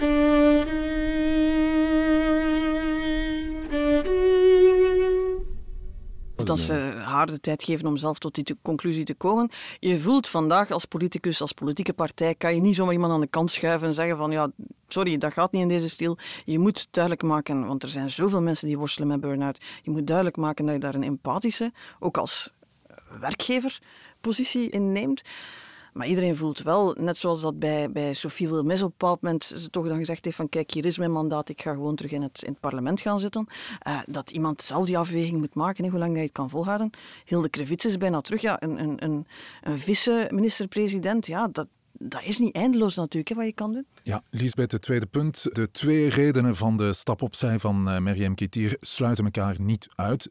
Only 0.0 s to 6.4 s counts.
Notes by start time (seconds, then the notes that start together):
0.00 D4
0.66 D#4
3.70 D4
4.04 F#4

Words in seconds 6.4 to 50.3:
Of dat ze haar de tijd geven om zelf tot die conclusie te komen. Je voelt vandaag als politicus, als politieke partij, kan je niet zomaar iemand aan de kant schuiven en zeggen van ja, sorry, dat gaat niet in deze stil. Je moet duidelijk maken, want er zijn zoveel mensen die worstelen met burn-out. Je moet duidelijk maken dat je daar een empathische, ook als werkgever, positie in neemt. Maar iedereen voelt wel, net zoals dat bij, bij Sophie Wilmes op een bepaald moment ze toch dan gezegd heeft van kijk, hier is mijn mandaat, ik ga gewoon terug in het, in het parlement gaan zitten. Uh, dat iemand zelf die afweging moet maken, hoe lang hij het kan volhouden. Hilde Krevits is bijna terug. Ja, een, een, een, een vice-minister-president, ja, dat, dat is niet eindeloos natuurlijk, hè, wat je kan doen. Ja, Lisbeth, het tweede punt. De twee redenen van de stap opzij van uh, Meriem Kitier sluiten elkaar niet uit.